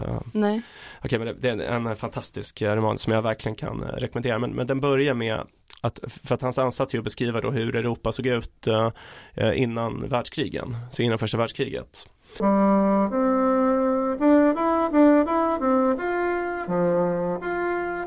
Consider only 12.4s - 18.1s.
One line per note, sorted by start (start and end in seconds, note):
12.40 13.09 G3
13.09 14.17 C4
14.19 14.55 D4
14.55 14.90 E4
14.91 15.25 D4
15.25 15.59 E4
15.59 15.95 C4
15.97 16.67 F4
16.67 17.39 F3
17.40 18.07 F4